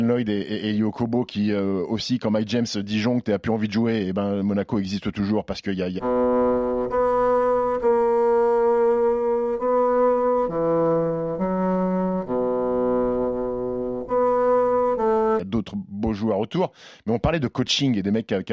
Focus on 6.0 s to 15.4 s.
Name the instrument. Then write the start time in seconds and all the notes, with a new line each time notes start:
bassoon
6.00 B2
6.90 B3
7.81 A#3
9.59 B3
10.48 E3
11.37 F#3
12.25 B2
14.07 B3
14.96 A3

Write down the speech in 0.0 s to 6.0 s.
Lloyd et, et, et Elio Kobo qui euh, aussi quand Mike James disjoncte et a plus envie de jouer et ben Monaco existe toujours parce qu'il y a, il y